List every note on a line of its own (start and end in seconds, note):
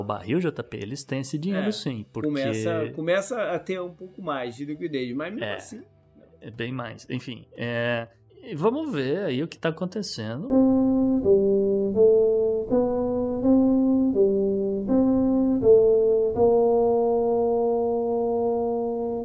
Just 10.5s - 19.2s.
10.50 11.23 C4
11.24 11.94 G3
11.94 12.67 A3
12.70 13.42 B3
13.42 14.14 C4
14.14 14.87 G3
14.88 15.61 C4
15.62 16.35 A3
16.35 19.25 A#3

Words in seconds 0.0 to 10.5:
barril, JP, eles têm esse dinheiro é, sim, porque começa, começa a ter um pouco mais de liquidez, mas mesmo é, assim é bem mais. Enfim, é, Vamos ver aí o que está acontecendo,